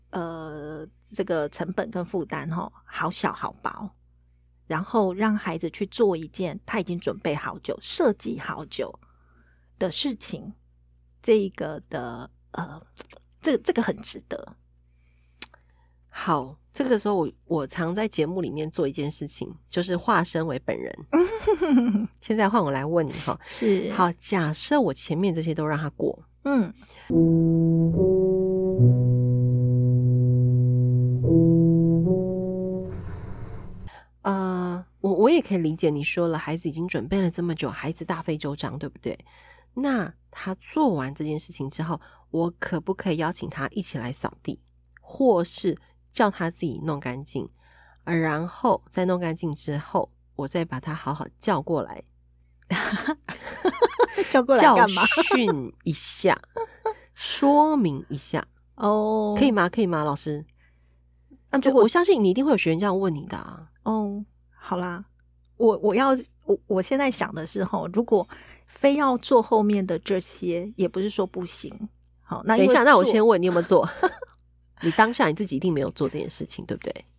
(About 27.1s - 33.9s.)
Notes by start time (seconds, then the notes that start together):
27.10 E3
27.96 F#3
28.77 B2
31.26 E3
32.04 F#3